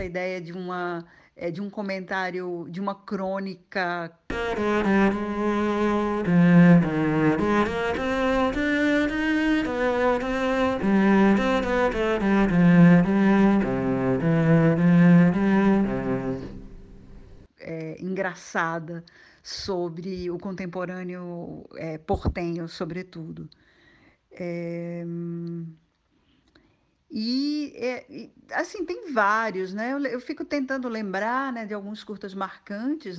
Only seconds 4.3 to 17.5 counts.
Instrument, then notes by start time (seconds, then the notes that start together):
cello
4.30 A#3
4.56 G#3
4.84 G3
5.11 G#3
6.26 F3
6.83 D#3
7.38 G#3
7.66 A#3
7.96 C4
8.53 D4
9.09 D#4
9.65 B3
10.21 C4
10.82 G3
11.37 C4
11.63 B3
11.92 A3
12.20 G3
12.49 F3
13.04 G3
13.63 C3
14.21 E3
14.77 F3
15.32 G3
15.84 C3